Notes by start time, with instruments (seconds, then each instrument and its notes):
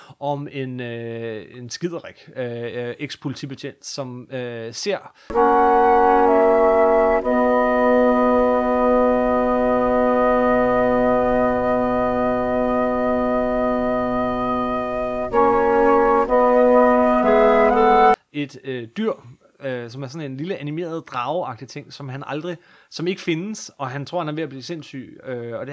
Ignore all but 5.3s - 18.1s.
5.30 bassoon A#3, saxophone C#4, clarinet F#4, flute F#5
6.26 flute E5
7.21 saxophone B3, bassoon B3, flute D#5
9.12 bassoon B2
15.30 bassoon A#3, saxophone C#4, flute C#5
16.26 saxophone B3, bassoon B3, flute D#5
17.22 bassoon G#3, clarinet G#4, flute E5
17.70 clarinet A4, flute F#5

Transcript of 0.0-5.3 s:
om en, øh, en skiderik, øh, øh, eks-politibetjent, som øh, ser